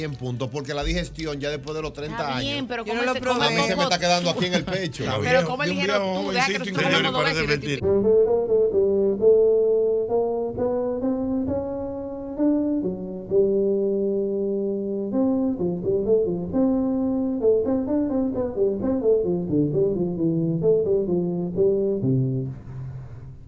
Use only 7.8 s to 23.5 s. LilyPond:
\new Staff \with { instrumentName = "tuba" } { \time 4/4 \tempo 4 = 131 g8 a8 ais8 a8 g4 a4~ | a4 ais4 b4 c'4 | cis'2 d'4 fis4 | g1 |
c'4 f8 g8 a8 f8 c'4~ | c'4 a8 c'8 d'8 c'8 b8 g8 | c'8 a8 f8 d8 g8 f8 e4 | a8 g8 f4 g4 c4 | }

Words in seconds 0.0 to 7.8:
en punto porque la digestión ya después de los 30 Está bien, años. pero como lo probé. A mí se me está quedando aquí en el pecho. Pero come ligero tú, deja que nosotros comemos dos veces